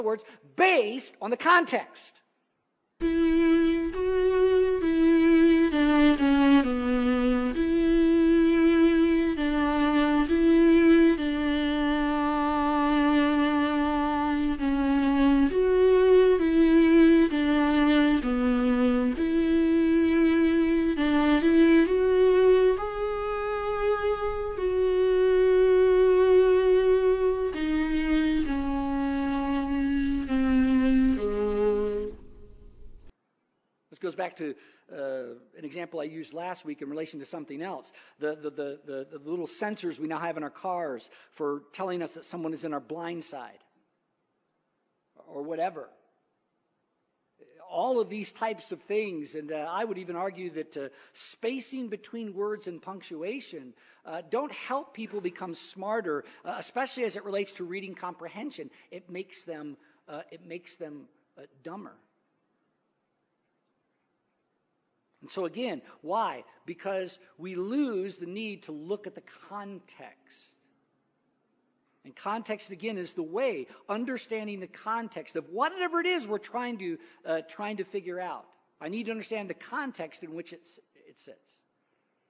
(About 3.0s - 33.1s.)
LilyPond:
\new Staff \with { instrumentName = "viola" } { \time 4/4 \tempo 4 = 66 e'4 fis'4 e'4 d'8 cis'8 | b4 e'2 d'4 | e'4 d'2.~ | d'8. cis'4 fis'4 e'4 d'16~ |
d'8. b4 e'2 d'16~ | d'16 e'8 fis'4 gis'2 fis'16~ | fis'2. dis'4 | cis'2 c'4 gis4 | }